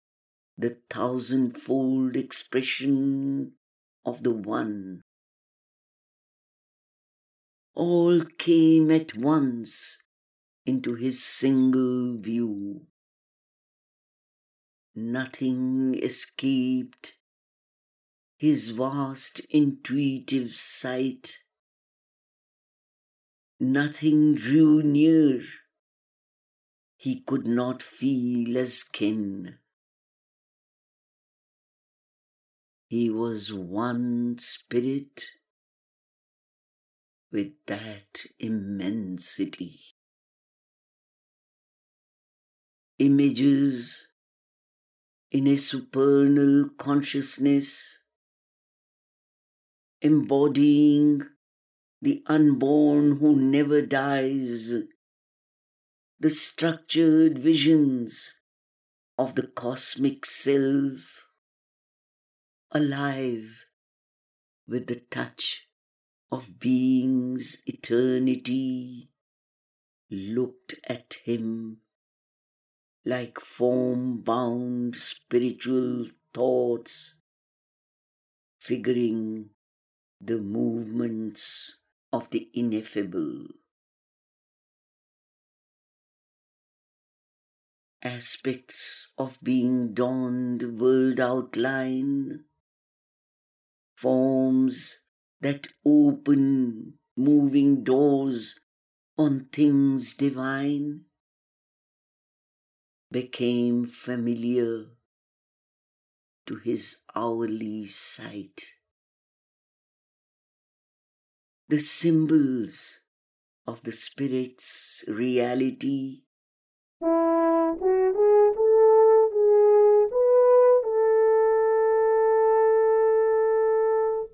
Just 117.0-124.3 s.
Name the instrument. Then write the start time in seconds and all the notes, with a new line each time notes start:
horn
117.01 E4
117.80 F#4
118.14 G#4
118.56 A4
119.31 G#4
120.11 B4
120.83 A4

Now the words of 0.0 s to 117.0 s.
the thousandfold expression of the One. All came at once into his single view. Nothing escaped his vast intuitive sight. Nothing drew near he could not feel as kin. He was one spirit with that immensity. Images in a supernal consciousness embodying the unborn who never dies, the structured visions of the cosmic self, alive with the touch of being's eternity, looked at him like form bound spiritual thoughts, figuring the movements of the ineffable. Aspects of being dawned world outline, forms that open moving doors on things divine, became familiar to his hourly sight. The symbols of the Spirit's reality,